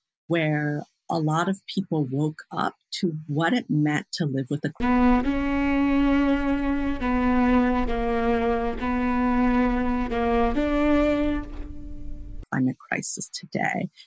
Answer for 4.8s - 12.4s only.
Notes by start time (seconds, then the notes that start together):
4.80 B3
5.24 C#4
7.00 B3
7.88 A#3
8.79 B3
10.10 A#3
10.55 D4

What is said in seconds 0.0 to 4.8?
where a lot of people woke up to what it meant to live with the